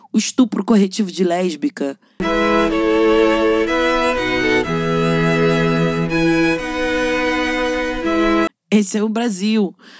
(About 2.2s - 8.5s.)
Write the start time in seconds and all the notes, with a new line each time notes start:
2.20 G#3 E4 B4 E5
2.70 A3 A4 C#5
3.66 B3 B4 E5
4.14 B2 D#4 F#5
4.41 A4
4.63 E3 B3 G#4 E5
6.08 E4 B4 G#5
6.57 B3 D#4 F#5
8.01 G#3 E4 E5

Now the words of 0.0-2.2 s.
o estupro corretivo de lésbica.